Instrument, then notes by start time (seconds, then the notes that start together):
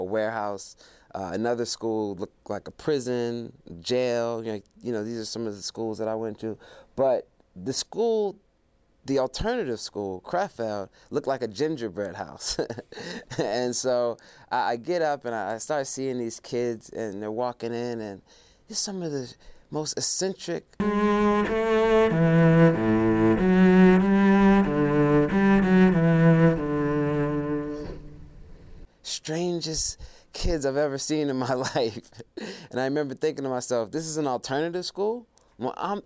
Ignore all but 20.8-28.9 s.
cello
20.80 G#3
21.48 A3
22.11 E3
22.74 A2
23.38 F#3
24.00 G3
24.65 D3
25.31 G3
25.63 F#3
25.92 E3
26.56 D3